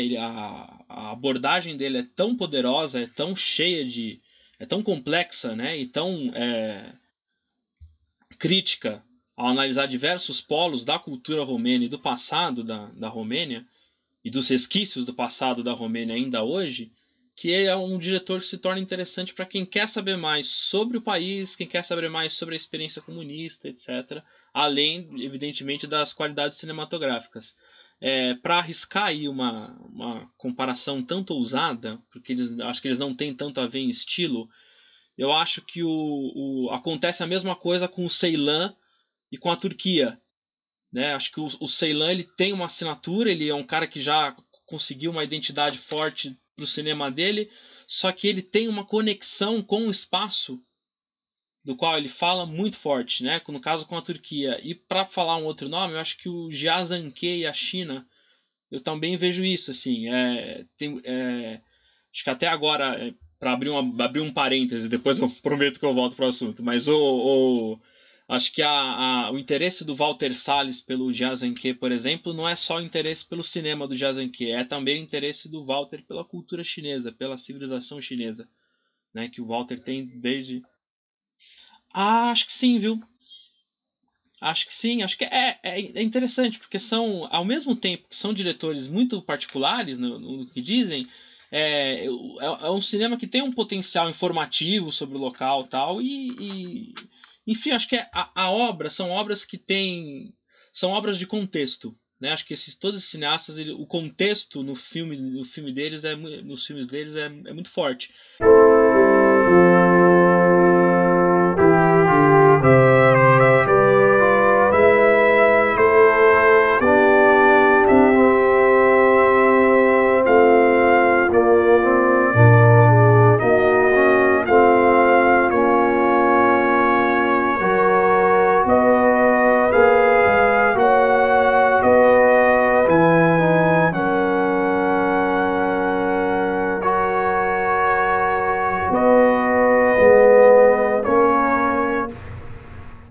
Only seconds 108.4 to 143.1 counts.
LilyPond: <<
  \new Staff \with { instrumentName = "trumpet" } { \time 4/4 \tempo 4 = 57 a'2. g'4 | e''8 c''16 e''16 d''4 e''4 c''4 | d''4 e''2~ e''16 f''8.~ | f''16 d''2 dis''4 f''8.~ |
f''16 cis''2. dis''8.~ | dis''16 f''4 fis''4 dis''4 gis''8.~ | gis''16 fis''2~ fis''8. cis''4~ | cis''4 dis''2 cis''4 | }
  \new Staff \with { instrumentName = "horn" } { \time 4/4 e'4 f'2 g'4 | c''4 b'2 a'4 | g'2.~ g'16 f'8.~ | f'4~ f'16 ais'8 gis'8 fis'4 f'8.~ |
f'2~ f'16 ais'4 b'8.~ | b'4~ b'16 cis''4 b'4.~ b'16~ | b'16 ais'2.~ ais'8.~ | ais'4 b'2 ais'4 | }
  \new Staff \with { instrumentName = "trombone" } { \time 4/4 c'2. e'8 f'8 | g'4. f'8 e'2 | d'4~ d'16 c'2~ c'8.~ | c'16 ais8 c'8 d'4 dis'8 cis'8 c'8.~ |
c'16 cis'2 fis'4.~ fis'16~ | fis'16 gis'4 fis'2 e'8 dis'16~ | dis'16 cis'2~ cis'8. fis'4~ | fis'2 b4 cis'4 | }
  \new Staff \with { instrumentName = "tuba" } { \time 4/4 a8 g8 f2 e8 d8 | c4 g4 gis4 a4 | b4 c'2~ c'16 a8.~ | a16 ais4 ais,4 ais4 a8.~ |
a16 ais2 fis4 b8.~ | b16 ais8 gis8 ais4 b4 e8.~ | e16 fis2.~ fis8.~ | fis4 b4 gis4 ais4 | }
>>